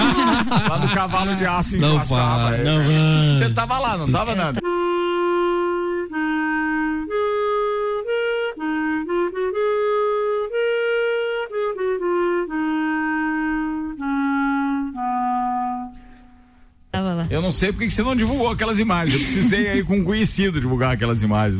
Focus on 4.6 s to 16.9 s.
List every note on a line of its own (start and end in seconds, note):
4.60 6.08 F4
6.09 7.07 D#4
7.07 8.04 G#4
8.04 8.53 A#4
8.56 9.05 D#4
9.05 9.29 F4
9.32 9.52 F#4
9.52 10.50 G#4
10.50 11.48 A#4
11.50 11.74 G#4
11.75 11.98 F#4
11.98 12.46 F4
12.46 13.94 D#4
13.97 14.92 C#4
14.92 15.90 B3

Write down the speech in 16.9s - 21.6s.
tava lá. Eu não sei porque que você não divulgou aquelas imagens. Eu precisei aí com um conhecido divulgar aquelas imagens.